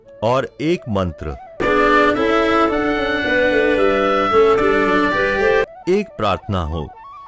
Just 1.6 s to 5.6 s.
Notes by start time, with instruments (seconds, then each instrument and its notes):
1.60 tuba B3, cello D4, clarinet G#4, oboe D5
2.14 tuba C#4, cello E4, clarinet A4, oboe E5
2.69 cello D4, tuba D4, oboe F#5
2.96 tuba C#4
3.23 tuba B3, clarinet B4
3.51 tuba A3
3.76 tuba G3, oboe E5
4.30 tuba A3, cello C#4, clarinet A4
4.56 tuba G3, cello D4, oboe D5
4.85 tuba F#3
5.12 tuba G3, cello G4, clarinet B4
5.38 tuba A3, clarinet C5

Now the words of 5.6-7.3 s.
एक प्रार्थना हो,